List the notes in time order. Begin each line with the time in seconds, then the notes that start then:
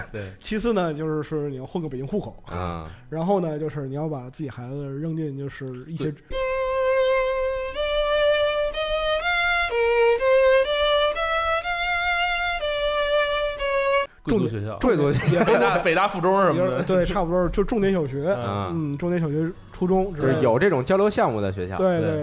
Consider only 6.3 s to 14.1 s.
6.32 C5
7.74 D5
8.73 D#5
9.21 F5
9.70 A#4
10.18 C5
10.65 D5
11.15 E5
11.63 F5
12.60 D5
13.58 C#5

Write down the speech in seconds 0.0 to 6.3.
对，其次呢，就是说你要混个北京户口，啊，然后呢，就是你要把自己孩子扔进就是一些